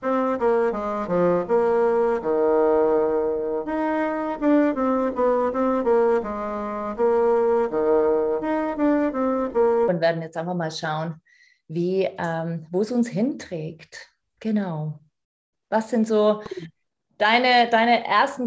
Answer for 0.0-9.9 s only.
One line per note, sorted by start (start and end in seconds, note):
0.02 0.39 C4
0.39 0.72 A#3
0.72 1.07 G#3
1.07 1.44 F3
1.48 2.21 A#3
2.21 3.65 D#3
3.65 4.38 D#4
4.40 4.74 D4
4.74 5.11 C4
5.15 5.51 B3
5.52 5.84 C4
5.84 6.20 A#3
6.22 6.95 G#3
6.96 7.69 A#3
7.70 8.40 D#3
8.40 8.76 D#4
8.76 9.12 D4
9.12 9.49 C4
9.53 9.88 A#3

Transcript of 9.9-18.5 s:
und werden jetzt einfach mal schauen, wie, ähm, wo es uns hinträgt. Genau. Was sind so deine, deine ersten